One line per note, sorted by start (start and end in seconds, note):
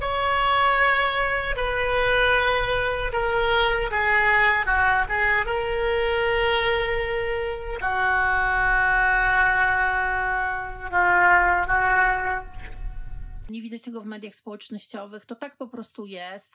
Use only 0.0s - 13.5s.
0.00 1.55 C#5
1.55 3.11 B4
3.12 3.90 A#4
3.91 4.66 G#4
4.66 5.05 F#4
5.08 5.45 G#4
5.45 7.79 A#4
7.80 10.90 F#4
10.90 11.66 F4
11.66 12.44 F#4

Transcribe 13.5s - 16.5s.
nie widać tego w mediach społecznościowych, to tak po prostu jest.